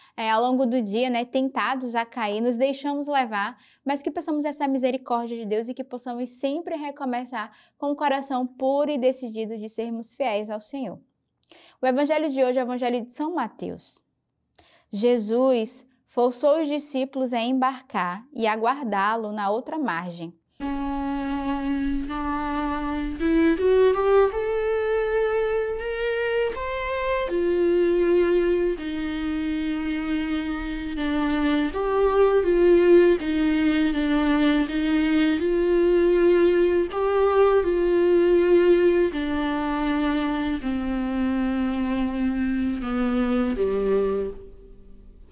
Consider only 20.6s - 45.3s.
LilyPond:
\new Staff \with { instrumentName = "viola" } { \time 4/4 \tempo 4 = 81 cis'2 d'4. e'8 | fis'8 g'8 a'2 ais'4 | c''4 f'2 dis'4~ | dis'2 d'4 g'4 |
f'4 dis'4 d'4 dis'4 | f'2 g'4 f'4~ | f'4 d'2 c'4~ | c'2 b4 g4 | }